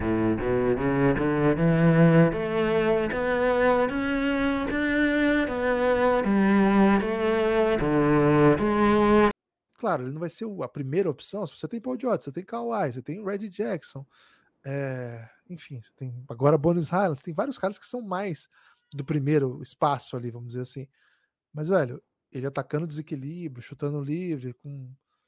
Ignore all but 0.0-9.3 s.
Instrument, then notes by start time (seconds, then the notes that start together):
cello
0.00 A2
0.40 B2
0.77 C#3
1.18 D3
1.57 E3
2.32 A3
3.11 B3
3.89 C#4
4.70 D4
5.47 B3
6.24 G3
7.00 A3
7.80 D3
8.58 G#3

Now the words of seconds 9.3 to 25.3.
Claro, ele não vai ser a primeira opção. Você tem Paul George, você tem Kawhi, você tem Red Jackson, é, enfim, você tem agora Bones Highland, tem vários caras que são mais do primeiro espaço ali, vamos dizer assim. Mas, velho, ele atacando desequilíbrio, chutando livre, com